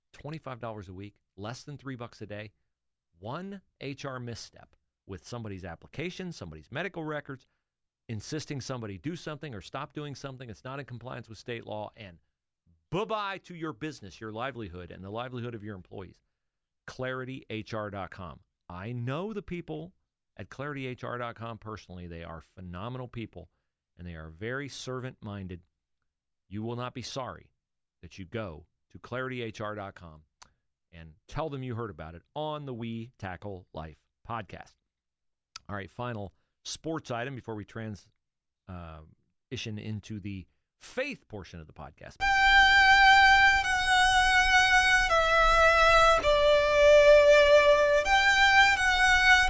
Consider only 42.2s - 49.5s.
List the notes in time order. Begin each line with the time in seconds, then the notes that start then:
42.20 G5
43.63 F#5
45.09 E5
46.23 D5
48.04 G5
48.76 F#5